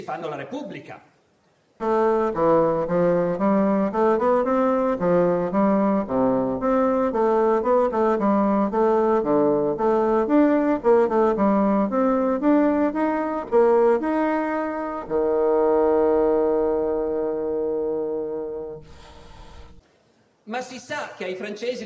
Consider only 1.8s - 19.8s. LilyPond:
\new Staff \with { instrumentName = "bassoon" } { \time 4/4 \tempo 4 = 113 a4 e4 f4 g4 | a8 b8 c'4 f4 g4 | c4 c'4 a4 b8 a8 | g4 a4 d4 a4 |
d'4 ais8 a8 g4 c'4 | d'4 dis'4 ais4 dis'4~ | dis'4 dis2.~ | dis1 | }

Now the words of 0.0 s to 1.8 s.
fanno la Repubblica